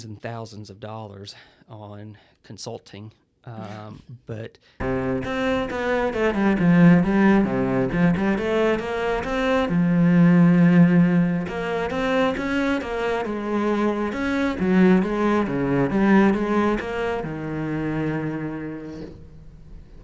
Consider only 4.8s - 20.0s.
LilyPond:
\new Staff \with { instrumentName = "cello" } { \time 4/4 \tempo 4 = 135 c4 c'4 b4 a8 g8 | f4 g4 c4 f8 g8 | a4 ais4 c'4 f4~ | f2. ais4 |
c'4 cis'4 ais4 gis4~ | gis4 cis'4 fis4 gis4 | cis4 g4 gis4 ais4 | dis1 | }